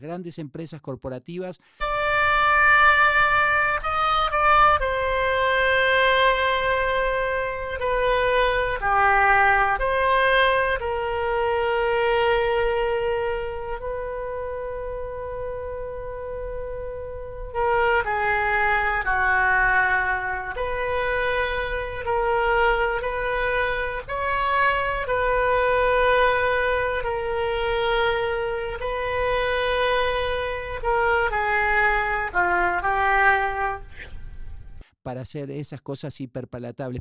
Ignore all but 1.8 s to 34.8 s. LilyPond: \new Staff \with { instrumentName = "oboe" } { \time 4/4 \tempo 4 = 60 d''2 dis''8 d''8 c''4~ | c''2 b'4 g'4 | c''4 ais'2. | b'2.~ b'8. ais'16~ |
ais'16 gis'4 fis'4. b'4~ b'16~ | b'16 ais'4 b'4 cis''4 b'8.~ | b'4~ b'16 ais'4.~ ais'16 b'4~ | b'4 ais'8 gis'4 f'8 g'4 | }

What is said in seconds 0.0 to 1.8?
grandes empresas corporativas